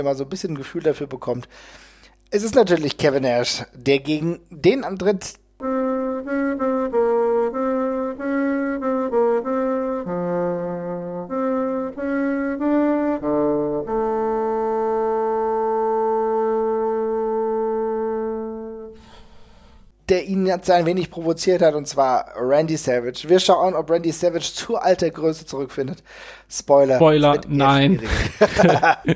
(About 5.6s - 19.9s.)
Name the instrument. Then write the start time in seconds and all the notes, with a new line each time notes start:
bassoon
5.60 C4
6.25 C#4
6.58 C4
6.91 A#3
7.51 C4
8.18 C#4
8.80 C4
9.10 A#3
9.43 C4
10.05 F3
11.28 C4
11.96 C#4
12.58 D4
13.20 D3
13.85 A3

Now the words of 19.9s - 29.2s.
der ihn jetzt ein wenig provoziert hat, und zwar Randy Savage. Wir schauen, ob Randy Savage zu alter Größe zurückfindet. Spoiler. Spoiler, nein.